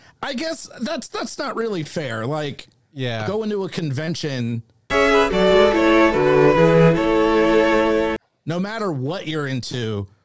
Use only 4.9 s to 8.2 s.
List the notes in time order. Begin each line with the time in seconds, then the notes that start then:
4.90 C#4 G#4 C#5 E5
5.13 B4
5.29 F#3 F#4 A4 D5
5.51 G#3
5.72 A3 E4 C#5
6.12 D3 F#4 B4
6.55 E3 E4 G#4
6.94 A3 A4 C#5